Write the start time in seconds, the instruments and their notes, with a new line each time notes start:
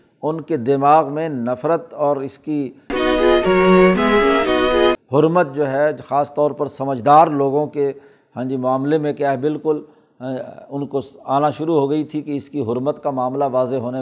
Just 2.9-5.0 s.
2.90 cello B3, viola D#4, violin F#4 D#5
3.17 viola F4, violin G#4
3.42 cello F#3, viola F#4, violin A#4 C#5
3.93 cello G#3, viola B3, violin G#4 E5
4.20 cello A#3, viola C#4
4.41 cello B3, viola D#4, violin F#4 D#5
4.71 viola F4, violin G#4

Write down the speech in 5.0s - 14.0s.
حرمت جو ہے، خاص طور پر سمجھدار لوگوں کے ہاں جی معاملے میں کیا ہے، بالکل ان کو آنا شروع ہو گئی تھی کہ اس کی حرمت کا معاملہ واضح ہونے